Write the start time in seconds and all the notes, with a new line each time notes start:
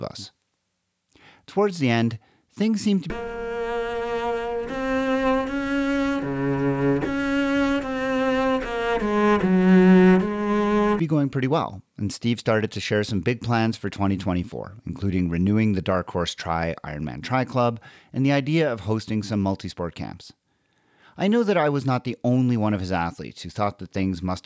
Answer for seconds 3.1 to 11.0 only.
3.10 A#3
4.69 C4
5.47 C#4
6.22 C#3
7.05 C#4
7.82 C4
8.63 A#3
9.00 G#3
9.42 F#3
10.20 G#3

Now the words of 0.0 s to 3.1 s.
of us. Towards the end, things seemed to